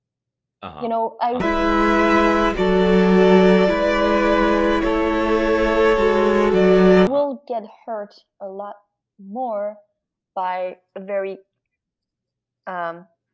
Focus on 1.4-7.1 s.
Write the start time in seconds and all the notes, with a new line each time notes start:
1.40 G#3 E4 B4 E5
2.55 F#3 F#4 A4 D5
3.67 G#3 E4 B4
4.81 A3 A4 C#5
5.96 G#3 F#4
6.52 F#3 D5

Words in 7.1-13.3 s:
will get hurt a lot more by a very um,